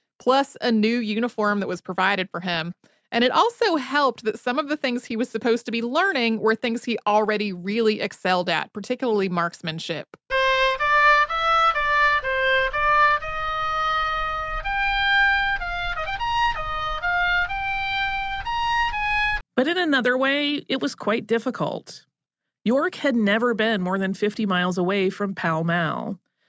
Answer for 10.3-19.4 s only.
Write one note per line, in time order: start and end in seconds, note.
10.30 10.78 C5
10.79 11.27 D5
11.28 11.74 E5
11.74 12.22 D5
12.22 12.70 C5
12.72 13.20 D5
13.20 14.64 D#5
14.64 15.60 G5
15.60 15.96 F5
15.96 16.06 D#5
16.06 16.18 G5
16.19 16.55 A#5
16.55 17.01 D#5
17.01 17.48 F5
17.48 18.44 G5
18.44 18.92 A#5
18.92 19.40 G#5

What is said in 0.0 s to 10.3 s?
plus a new uniform that was provided for him. And it also helped that some of the things he was supposed to be learning were things he already really excelled at, particularly marksmanship.